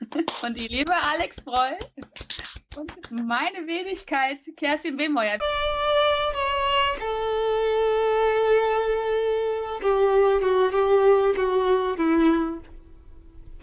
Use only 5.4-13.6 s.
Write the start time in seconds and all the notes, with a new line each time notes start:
5.40 D5
6.33 C#5
7.00 A4
9.81 G4
10.41 F#4
10.72 G4
11.36 F#4
11.97 E4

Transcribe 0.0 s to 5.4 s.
und die liebe Alex Broll und meine Wenigkeit Kerstin Wehmeuer.